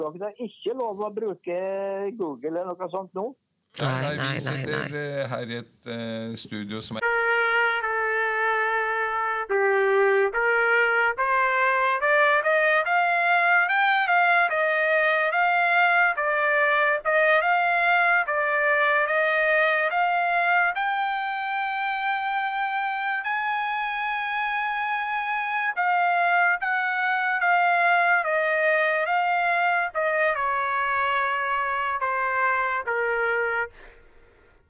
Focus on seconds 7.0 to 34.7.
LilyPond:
\new Staff \with { instrumentName = "trumpet" } { \time 4/4 \tempo 4 = 72 ais'4 a'2 g'4 | ais'4 c''4 d''8 dis''8 f''4 | g''8 f''8 dis''4 f''4 d''4 | dis''8 f''4 d''4 dis''4 f''8~ |
f''8 g''2. gis''8~ | gis''2~ gis''8 f''4 fis''8~ | fis''8 f''4 dis''4 f''4 dis''8 | cis''2 c''4 ais'4 | }